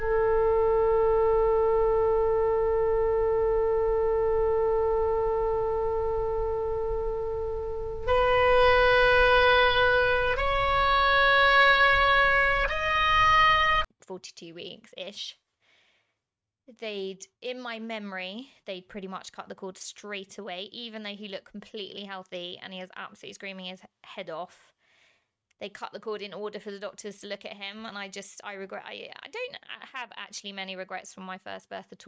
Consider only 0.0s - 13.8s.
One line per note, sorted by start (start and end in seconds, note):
0.00 8.07 A4
8.07 10.37 B4
10.37 12.68 C#5
12.69 13.84 D#5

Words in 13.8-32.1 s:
forty two weeks ish they'd in my memory they'd pretty much cut the cord straight away even though he looked completely healthy and he was absolutely screaming his head off. They cut the cord in order for the doctors to look at him and i just i regret I, I don't have actually many regrets from my first birth at